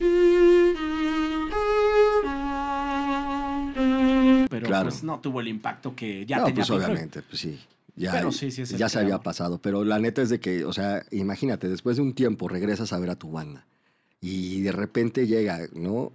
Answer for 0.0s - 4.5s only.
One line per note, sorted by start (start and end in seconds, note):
0.00 0.75 F4
0.75 1.50 D#4
1.51 2.23 G#4
2.23 3.73 C#4
3.75 4.47 C4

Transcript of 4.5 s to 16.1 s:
Pero Claro. pues no tuvo el impacto que ya no, tenía pues Pink Floyd. obviamente, pues sí. Ya, Pero sí, sí ya se había pasado. Pero la neta es de que, o sea, imagínate, después de un tiempo regresas a ver a tu banda y de repente llega, ¿no?